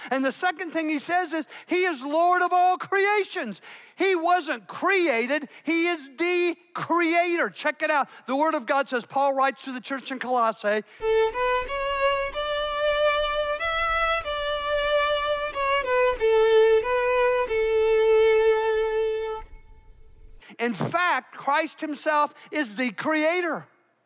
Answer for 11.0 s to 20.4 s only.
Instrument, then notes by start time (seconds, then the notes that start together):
violin
11.00 A4
11.33 B4
11.67 C#5
12.33 D5
13.59 E5
14.23 D5
15.53 C#5
15.83 B4
16.19 A4
16.82 B4
17.48 A4